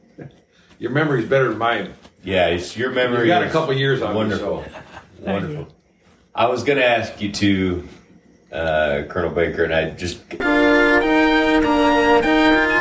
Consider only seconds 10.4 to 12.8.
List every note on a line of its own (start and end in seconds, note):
10.40 11.03 D4
10.40 11.02 F4
10.40 12.80 A#4
10.40 11.00 F5
11.00 11.62 D#4
11.00 11.61 G5
11.62 12.23 A#3
11.62 12.22 D4
11.62 12.21 A#5
12.21 12.54 D#4
12.21 12.80 D#4
12.21 12.67 G5
12.54 12.80 F4
12.69 12.80 G#5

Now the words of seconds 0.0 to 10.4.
Your memory's better than mine. Yeah, it's your memory. You got a couple years on Wonderful, me, so wonderful. I was going to ask you to, uh, Colonel Baker, and I just